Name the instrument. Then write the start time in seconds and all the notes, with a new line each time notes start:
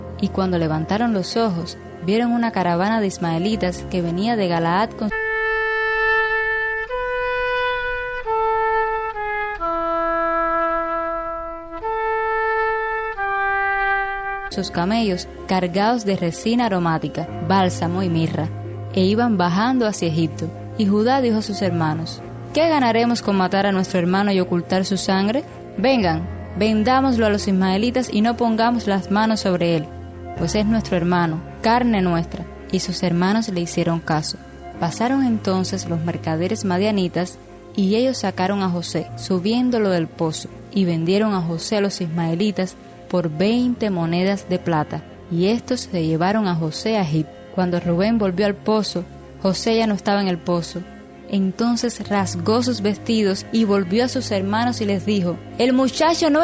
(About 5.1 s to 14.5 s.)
oboe
5.10 A4
6.89 B4
8.25 A4
9.13 G#4
9.59 E4
11.81 A4
13.16 G4